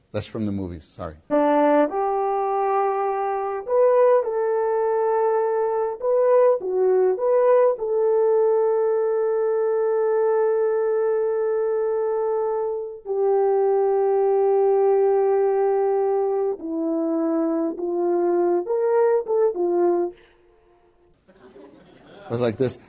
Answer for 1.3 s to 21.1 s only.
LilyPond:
\new Staff \with { instrumentName = "horn" } { \time 4/4 \tempo 4 = 102 d'4 g'2. | b'4 a'2. | b'4 fis'4 b'4 a'4~ | a'1~ |
a'1 | g'1~ | g'2 e'2 | f'4. ais'4 a'8 f'4 | }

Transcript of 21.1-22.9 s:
It was like this.